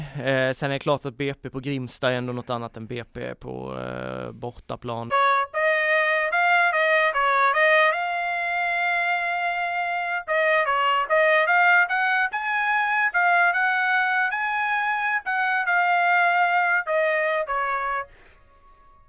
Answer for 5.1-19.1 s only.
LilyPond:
\new Staff \with { instrumentName = "trumpet" } { \time 4/4 \tempo 4 = 148 cis''4 dis''2 f''4 | dis''4 cis''4 dis''4 f''4~ | f''1~ | f''8. dis''4 cis''4 dis''4 f''16~ |
f''8. fis''4 gis''2 f''16~ | f''8. fis''2 gis''4~ gis''16~ | gis''4 fis''4 f''2~ | f''4 dis''4. cis''4. | }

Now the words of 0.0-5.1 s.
Eh, sen är det klart att BP på Grimsta är ändå något annat än BP på eh, bortaplan.